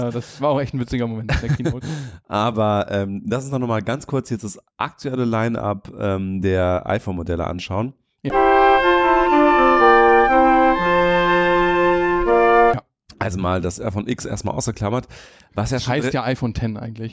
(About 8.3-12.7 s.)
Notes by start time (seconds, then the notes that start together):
8.30 E4 G4 C5 G5
8.81 F4 A5
9.02 E4
9.30 D4 D5
9.56 C4
9.78 A#3 G5
10.27 C4 E4 C5
10.74 F3 A5
10.81 F4
12.24 A#3 D5 F5